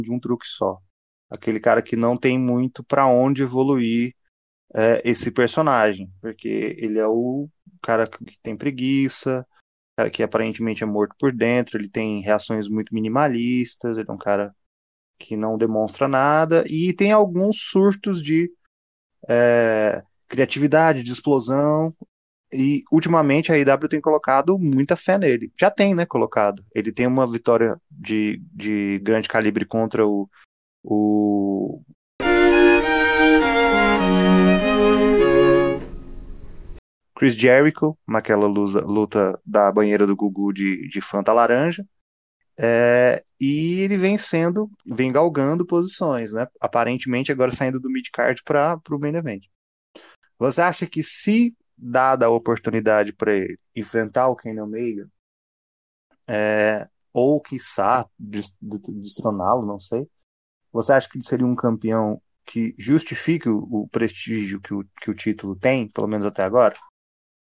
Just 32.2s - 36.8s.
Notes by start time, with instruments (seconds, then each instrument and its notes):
32.20 cello D4, viola F4, violin A#4 F5
32.51 violin G#5
32.80 viola D#4, cello D#4, violin G5
33.40 cello A#3, viola C#4, violin F5
33.70 cello G#3
33.98 cello F#3, violin D#5
34.58 cello G#3, viola C4, violin G#4
35.17 cello C#3, viola F4, violin C#5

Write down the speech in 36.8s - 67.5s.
Chris Jericho, naquela luta, luta da banheira do Gugu de, de Fanta Laranja. É, e ele vem sendo, vem galgando posições, né? Aparentemente agora saindo do mid-card para o main event. Você acha que se dada a oportunidade para ele enfrentar o Kenny Omega, é, ou quiçá des- de- destroná-lo, não sei, você acha que ele seria um campeão que justifique o, o prestígio que o, que o título tem, pelo menos até agora?